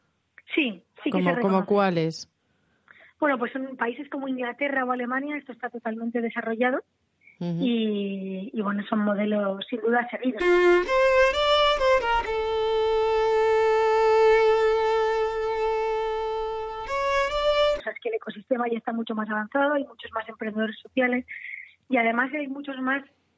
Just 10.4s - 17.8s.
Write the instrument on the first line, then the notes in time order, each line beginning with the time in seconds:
violin
10.40 F4
10.87 C5
11.33 D5
11.78 C5
12.00 A#4
12.25 A4
16.87 C#5
17.30 D5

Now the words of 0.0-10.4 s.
Sí, sí que ¿Como, se como reconoce. cuáles? Bueno, pues en países como Inglaterra o Alemania esto está totalmente desarrollado y, y, bueno, son modelos sin duda seguidos.